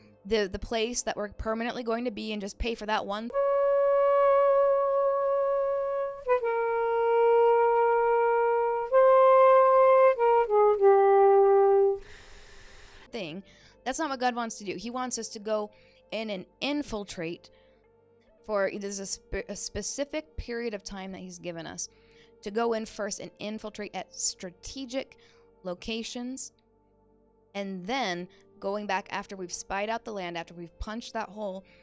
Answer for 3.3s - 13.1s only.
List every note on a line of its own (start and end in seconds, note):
3.30 6.26 C#5
6.26 6.41 B4
6.41 8.91 A#4
8.91 10.15 C5
10.15 10.46 A#4
10.46 10.76 G#4
10.76 12.01 G4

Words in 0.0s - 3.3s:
the the place that we're permanently going to be and just pay for that one